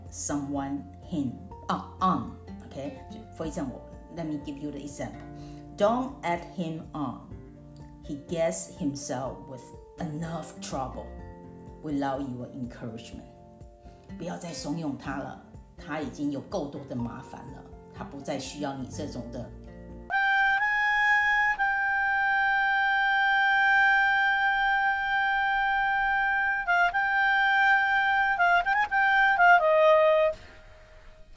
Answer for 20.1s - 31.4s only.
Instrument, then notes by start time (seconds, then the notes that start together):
clarinet
20.10 G5
20.58 G#5
21.57 G5
26.66 F5
26.92 G5
28.37 F5
28.64 G5
28.73 G#5
28.90 G5
29.37 F5
29.59 D#5